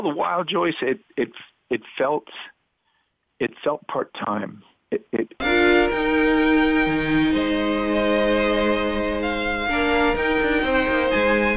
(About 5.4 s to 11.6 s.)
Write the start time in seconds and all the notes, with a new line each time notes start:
5.40 D4 A#4 F5
5.46 F4
5.90 D#4 G5
6.86 D#3
7.31 G#3 C5 D#5
9.21 F5
9.67 A#3 D4 A#4
10.15 D#4 G5
10.41 D4
10.63 C4 C5
10.88 A#3
11.10 G#3 G#5